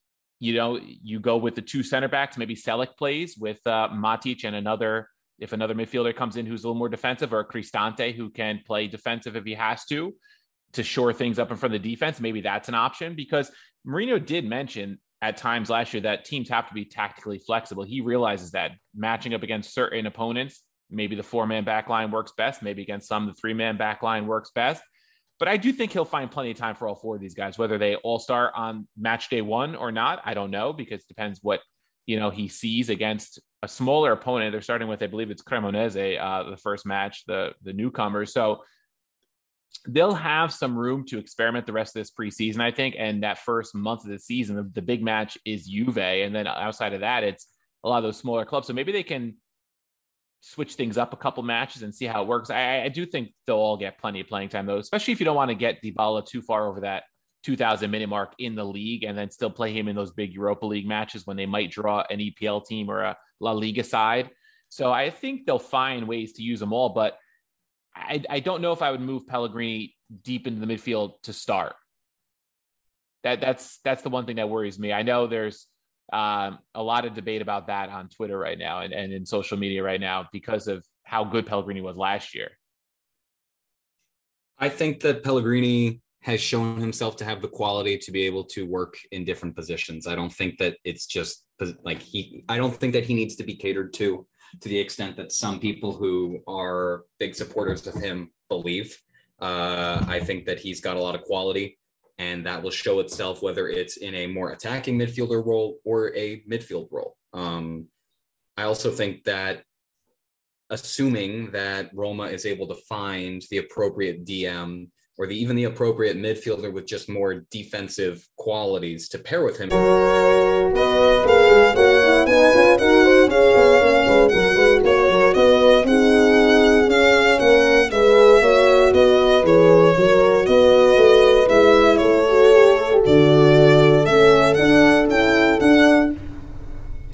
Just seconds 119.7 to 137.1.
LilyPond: <<
  \new Staff \with { instrumentName = "violin" } { \time 4/4 \tempo 4 = 117 cis''2 dis''4 f''4 | fis''4 gis''4 fis''4 f''4~ | f''4 fis''4 cis''4 dis''4 | fis''2 f''4 fis''4 |
e''2 dis''4 cis''4~ | cis''4 dis''2 e''4 | cis''2 d''2 | e''4 fis''4 g''4 fis''4 | }
  \new Staff \with { instrumentName = "horn" } { \time 4/4 ais'2 b'2 | cis''4 b'4 ais'8 c''8 cis''4~ | cis''8 b'8 ais'8 b'8 cis''8 ais'8 b'4 | gis'2. ais'4 |
b'4 cis''4 b'2 | ais'4 b'2. | a'1~ | a'1 | }
  \new Staff \with { instrumentName = "horn" } { \time 4/4 fis'2. gis'4 | fis'8 e'8 dis'8 f'8 fis'4 gis'4 | cis'4 fis'2. | dis'2 cis'2 |
gis'4 fis'2 gis'4 | fis'2. e'4~ | e'8 fis'8 g'8 a'16 g'16 fis'2 | cis'4 d'4 e'4 d'4 | }
  \new Staff \with { instrumentName = "tuba" } { \time 4/4 fis2 b4 ais8 gis8 | ais4 b8 cis'8 dis'4 cis'8 b8 | ais8 gis8 fis8 gis8 ais8 fis8 b4 | c'2 cis'4 ais4 |
gis4 ais4 b4 e4 | fis4 b4 a4 gis4 | a2 d2 | a4 d'4 cis'4 d'4 | }
>>